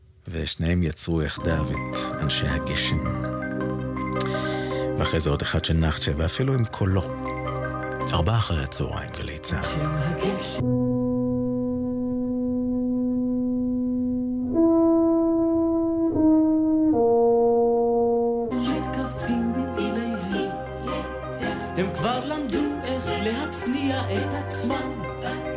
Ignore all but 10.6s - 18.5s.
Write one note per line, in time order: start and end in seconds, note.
10.60 14.53 B3
14.53 16.11 E4
16.14 16.92 D#4
16.92 18.50 A#3